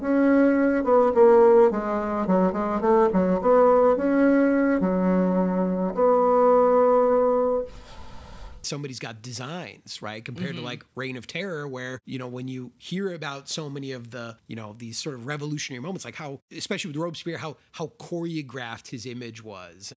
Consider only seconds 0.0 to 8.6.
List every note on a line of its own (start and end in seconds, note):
0.00 0.83 C#4
0.83 1.12 B3
1.14 1.71 A#3
1.71 2.26 G#3
2.26 2.52 F#3
2.52 2.80 G#3
2.80 3.08 A3
3.12 3.41 F#3
3.41 3.96 B3
3.96 4.80 C#4
4.80 5.93 F#3
5.94 7.64 B3